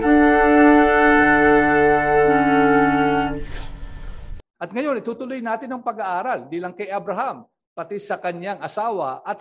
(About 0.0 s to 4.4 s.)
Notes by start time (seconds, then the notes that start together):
0.00 D4 A4 F#5
1.18 D3
2.25 C#4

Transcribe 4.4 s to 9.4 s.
At ngayon, itutuloy natin ang pag-aaral, di lang kay Abraham, pati sa kanyang asawa at